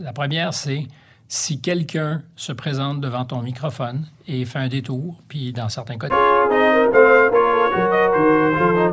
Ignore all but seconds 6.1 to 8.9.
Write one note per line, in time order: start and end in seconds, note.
6.10 6.48 C#4
6.10 6.50 F4
6.10 6.72 G#4
6.10 6.49 C#5
6.48 6.89 C4
6.48 6.91 D#4
6.48 6.91 D#5
6.72 6.91 A#4
6.91 7.30 A3
6.91 7.32 C4
6.91 7.30 C5
6.91 7.33 F5
7.30 7.71 A#3
7.30 7.71 F4
7.30 7.51 A#4
7.30 7.90 C#5
7.51 7.72 A4
7.71 8.15 F#3
7.71 8.52 F#4
7.71 8.55 A#4
7.90 8.11 D#5
8.13 8.56 D#3
8.13 8.93 C5
8.54 8.93 F3
8.54 8.74 F4
8.54 8.93 A4
8.75 8.93 D#4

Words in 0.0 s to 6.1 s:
La première, c'est si quelqu'un se présente devant ton microphone et fait un détour, puis dans certains cas,